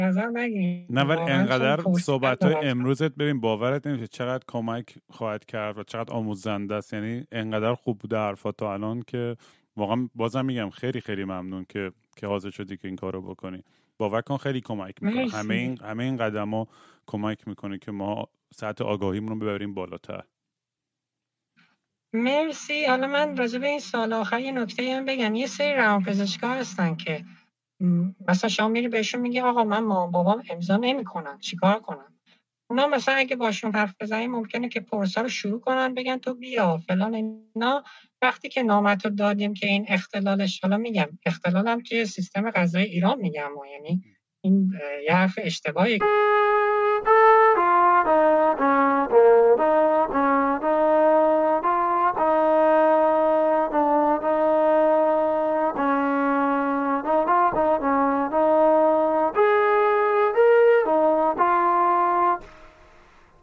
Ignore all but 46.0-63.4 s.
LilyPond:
\new Staff \with { instrumentName = "trombone" } { \time 4/4 \tempo 4 = 117 gis'2 a'4 f'4 | dis'4 cis'4 ais4 dis'4 | cis'4 dis'2 f'4 | dis'2. d'4 |
dis'2. cis'4~ | cis'4. dis'8 f'8 dis'8 cis'4 | dis'2 gis'2 | ais'4 dis'4 f'2 | }